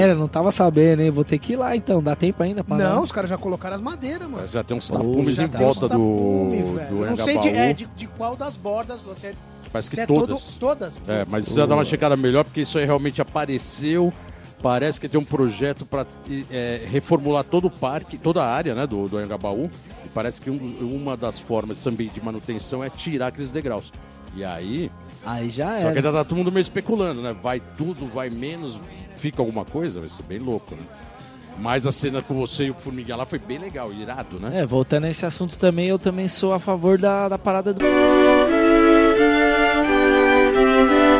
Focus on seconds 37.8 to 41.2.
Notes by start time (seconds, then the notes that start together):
37.80 B3 D4 F#4 D5
38.46 C#4 E4 A4 E5
39.16 D4 F5
39.82 B3 G4 G5
40.54 C4 E5
40.87 B3 D4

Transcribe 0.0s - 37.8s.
era, não tava sabendo, hein? Vou ter que ir lá então, dá tempo ainda pra Não, lá? os caras já colocaram as madeiras, mano. Já tem uns tapumes em volta do, tapume, do velho. Não sei de, é, de, de qual das bordas você é. Parece você que é todas. todo- todas. É, mas precisa dar uma checada melhor, porque isso aí realmente apareceu. Parece que tem um projeto para reformular todo o parque, toda a área né, do, do Anhangabaú. Parece que um- uma das formas também de manutenção é tirar aqueles degraus. E aí. Aí já Só que ainda tá todo mundo meio especulando, né? Vai tudo, vai menos, fica alguma coisa? Vai ser bem louco, né? Mas a cena com você e o Formiguinha lá foi bem legal, irado, né? É, voltando a esse assunto também, eu também sou a favor da, da parada de